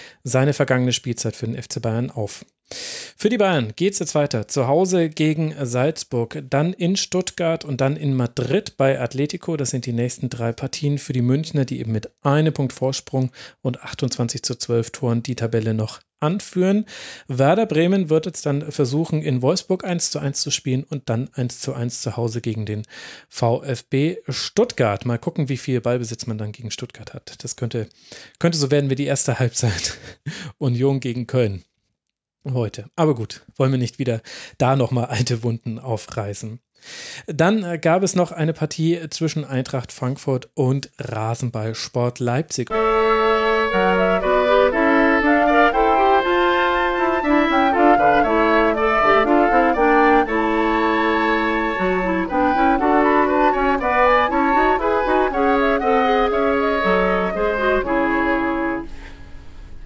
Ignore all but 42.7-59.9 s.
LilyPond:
<<
  \new Staff \with { instrumentName = "flute" } { \time 4/4 \tempo 4 = 119 e''2 fis''8 e''8 d''4 | e''4 f''4 g''4 a''4~ | a''4. g''8 f''4 e''4 | d''16 e''8. f''4 g''4 a''4~ |
a''2. g''4 | fis''8 b''8 a''8 gis''8 fis''8 gis''8 a''4 | gis''4 fis''8 e''8 fis''4 e''8 dis''8~ | dis''2 cis''2 | }
  \new Staff \with { instrumentName = "oboe" } { \time 4/4 cis''2. b'4 | a'4. d''8 c''2~ | c''4 e''4 a'8 b'8 cis''4 | d''4 a'4 d''4 cis''4~ |
cis''2. b'4 | a'4 b'8 cis''8 d''4 cis''4 | b'4 cis''4 dis''4 cis''4~ | cis''4 c''4 gis'2 | }
  \new Staff \with { instrumentName = "clarinet" } { \time 4/4 a'2 ais'4 fis'8 g'8 | e'4 d'8 ais'8 a'8 g'8 f'4~ | f'4 e'4 f'8 d'8 e'4 | a'8 g'8 f'8 e'8 d'4 e'4~ |
e'2 fis'8 e'8 d'8 e'8 | fis'2 b'4 e'8 fis'8 | gis'8 fis'8 gis'4 a'8 gis'4. | a'4 gis'8 fis'8 e'2 | }
  \new Staff \with { instrumentName = "bassoon" } { \time 4/4 a2 fis4 b4 | cis'4 d'4 e'4 f'4~ | f'8 e'8 d'8 cis'8 d'8 d8 a4~ | a8 d16 a16 d'8 c'8 ais4 a4~ |
a2 fis4 b8 cis'8 | d'4. cis'8 b4 cis'8 dis'8 | e'8 dis'8 cis'4 c'4 cis'4 | fis4 gis4 cis2 | }
>>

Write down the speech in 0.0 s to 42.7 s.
seine vergangene Spielzeit für den FC Bayern auf. Für die Bayern geht es jetzt weiter. Zu Hause gegen Salzburg, dann in Stuttgart und dann in Madrid bei Atletico. Das sind die nächsten drei Partien für die Münchner, die eben mit einem Punkt Vorsprung und 28 zu 12 Toren die Tabelle noch anführen. Werder Bremen wird jetzt dann versuchen, in Wolfsburg 1 zu 1 zu spielen und dann 1 zu 1 zu Hause gegen den VfB Stuttgart. Mal gucken, wie viel Ballbesitz man dann gegen Stuttgart hat. Das könnte, könnte so werden wie die erste Halbzeit. Union gegen Köln heute. Aber gut, wollen wir nicht wieder da nochmal alte Wunden aufreißen. Dann äh, gab es noch eine Partie zwischen Eintracht Frankfurt und Rasenballsport Leipzig.